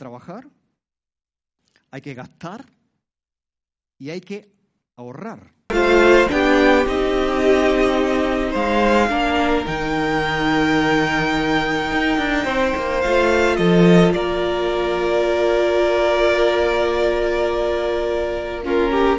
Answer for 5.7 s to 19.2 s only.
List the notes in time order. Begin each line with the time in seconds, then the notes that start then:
5.70 A3 F4 C5 F5
6.27 B3 D4 G4 G5
6.85 C4 D#4 D#5
8.50 G#3 C5 F5
9.09 A#3 D4 A#4
9.65 D#3 D#4 G5
11.91 D#4
12.18 D4
12.44 C4 C5
12.76 A#3
13.01 A3 F4 F5
13.56 F3 A4 D#5
14.13 A#3 A#4 D5
18.63 C#4 F4 A#4
18.91 G4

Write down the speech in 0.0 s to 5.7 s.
trabajar, hay que gastar y hay que ahorrar